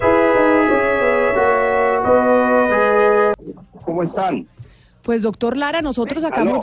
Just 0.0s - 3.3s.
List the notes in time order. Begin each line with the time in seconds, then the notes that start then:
0.00 E4 G#4 B4 E5
0.35 D#4
0.67 C#4 C#5
1.00 B3
1.34 A#3 F#4
2.02 B3 B4 D#5
2.69 G#3 G#4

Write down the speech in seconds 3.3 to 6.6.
¿Cómo están? Pues doctor Lara, nosotros acá Aló.